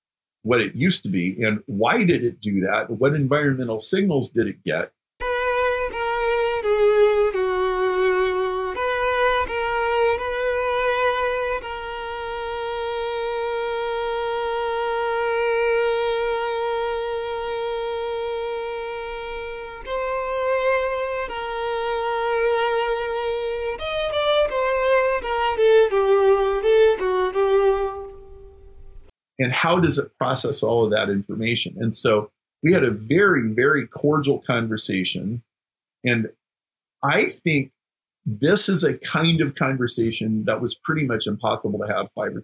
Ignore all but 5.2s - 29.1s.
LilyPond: \new Staff \with { instrumentName = "violin" } { \time 4/4 \tempo 4 = 84 b'4 ais'4 gis'4 fis'4~ | fis'4 b'4 ais'4 b'4~ | b'4 ais'2.~ | ais'1~ |
ais'1~ | ais'8 c''2 ais'4.~ | ais'2 dis''8 d''8 c''4 | ais'8 a'8 g'4 a'8 fis'8 g'4 | }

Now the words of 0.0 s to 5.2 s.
what it used to be. And why did it do that? What environmental signals did it get?